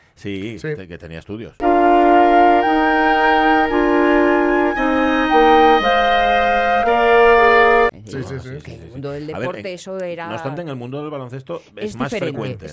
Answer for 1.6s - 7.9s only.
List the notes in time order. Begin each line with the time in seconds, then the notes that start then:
1.60 D4 F4 A#4 F5
2.61 D#4 G5
3.69 D4 F4 G#5
4.74 C4 D#4 D#5
5.28 A#3 G5
5.80 G#3 C5 F5
6.83 A#3 A#4 D5
7.37 G#4